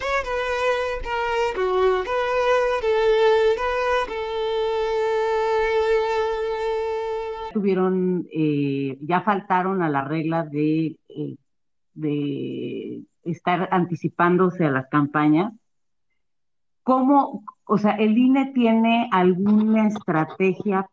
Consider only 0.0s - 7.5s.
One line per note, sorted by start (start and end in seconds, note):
0.00 0.23 C#5
0.23 1.00 B4
1.04 1.54 A#4
1.55 2.05 F#4
2.05 2.81 B4
2.81 3.56 A4
3.56 4.07 B4
4.08 7.51 A4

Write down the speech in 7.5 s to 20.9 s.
tuvieron, eh, ya faltaron a la regla de, eh, de estar anticipándose a las campañas ¿Cómo, o sea, el INE tiene alguna estrategia